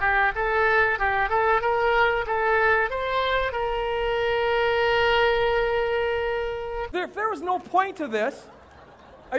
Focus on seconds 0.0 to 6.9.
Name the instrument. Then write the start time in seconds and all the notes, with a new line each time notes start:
oboe
0.00 G4
0.35 A4
0.99 G4
1.29 A4
1.61 A#4
2.26 A4
2.90 C5
3.52 A#4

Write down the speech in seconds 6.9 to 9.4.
there, if there was no point to this, are